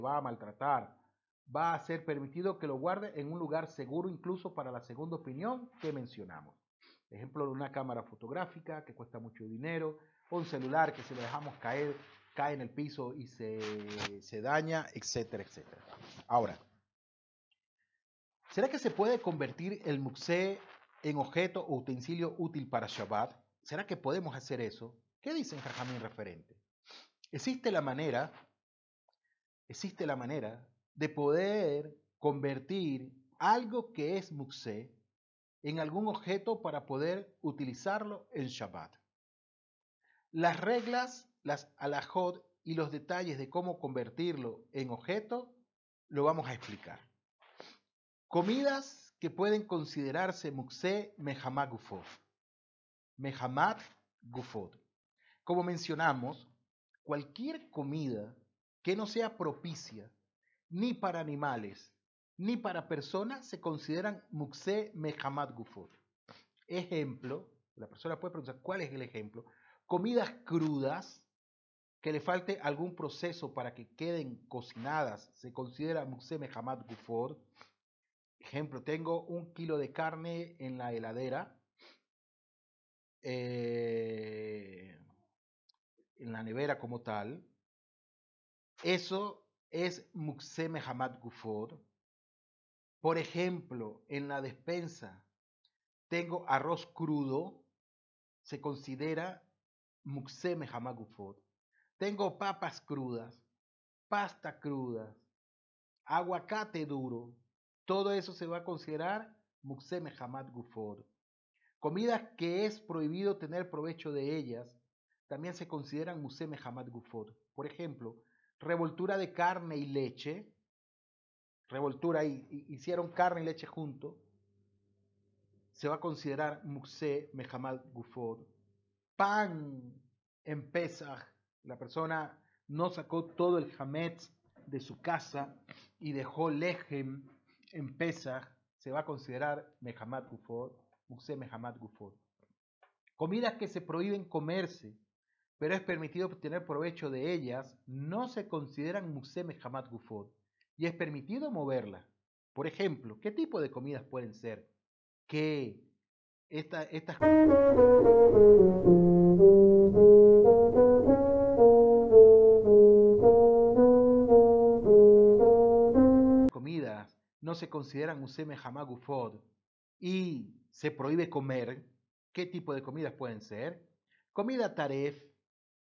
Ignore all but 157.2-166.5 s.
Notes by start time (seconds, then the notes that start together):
157.21 D#4
157.48 C#4
157.75 B3
158.03 A#3
158.33 G#3
158.56 F#3
158.85 F3
159.37 G3
159.94 G#3
160.44 A#3
160.75 B3
161.06 C#4
161.57 A#3
162.10 A3
162.64 G#3
163.21 A#3
163.75 B3
164.28 A#3
164.84 G#3
165.39 A#3
165.94 C4